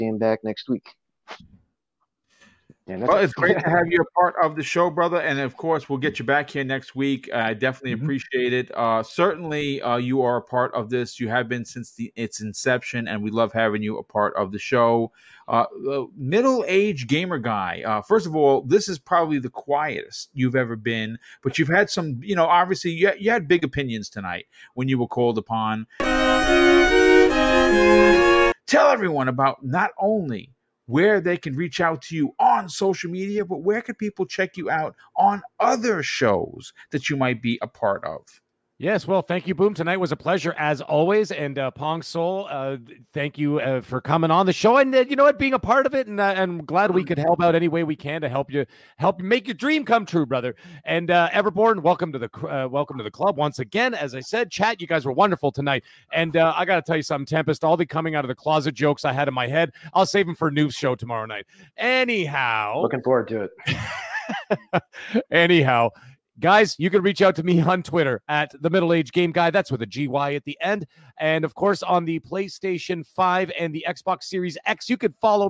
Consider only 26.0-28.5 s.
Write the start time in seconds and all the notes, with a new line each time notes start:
26.00 C4 D#4 D#5 F#5
26.43 C#4 F4
26.87 D#4 F#4 A#4
27.28 C4 D#4 D#5 G#5
27.51 F4
27.70 G#3 C5
28.13 A#3 C#5